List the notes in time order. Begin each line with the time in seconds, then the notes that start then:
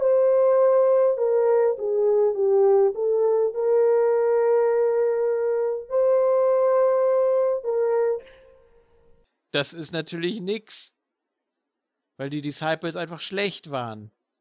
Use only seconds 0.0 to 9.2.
0.00 C5
1.18 A#4
1.78 G#4
2.34 G4
2.95 A4
3.53 A#4
5.89 C5
7.64 A#4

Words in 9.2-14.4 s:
das ist natürlich nix. Weil die Disciples einfach schlecht waren.